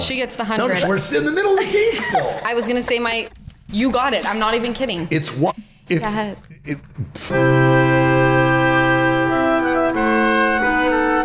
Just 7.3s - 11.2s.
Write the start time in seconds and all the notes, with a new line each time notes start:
7.30 C3 E4 G4 C5
9.29 C4 E5
9.60 B3 F#5
9.74 E5
9.93 A3 C5 F#5
10.61 B3 D#4 B4
10.90 A4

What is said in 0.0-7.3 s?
she gets the No, 100. No, we're still in the middle of the game still. I was gonna say my. You got it. I'm not even kidding. It's one. If, Yes. it,